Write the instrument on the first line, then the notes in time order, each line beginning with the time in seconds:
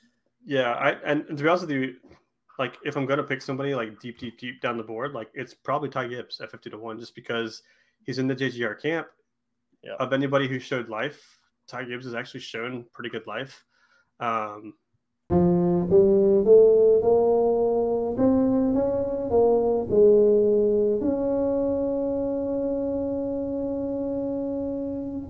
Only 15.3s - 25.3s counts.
tuba
15.30 F3
15.90 G3
16.45 A3
17.02 A#3
18.17 C4
18.74 C#4
19.30 A#3
19.89 G#3
21.01 C#4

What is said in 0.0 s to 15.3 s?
Yeah, I and, and to be honest with you, like if I'm gonna pick somebody like deep, deep, deep down the board, like it's probably Ty Gibbs at 50 to 1, just because he's in the JGR camp. Yeah. Of anybody who showed life, Ty Gibbs has actually shown pretty good life. Um,